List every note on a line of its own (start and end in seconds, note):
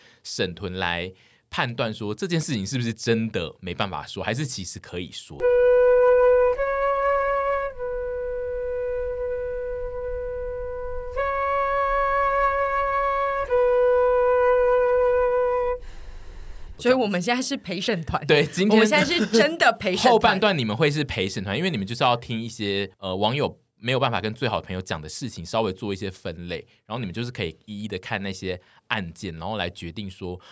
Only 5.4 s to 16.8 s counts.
5.40 6.55 B4
6.56 7.71 C#5
7.71 11.16 B4
11.16 13.47 C#5
13.48 15.78 B4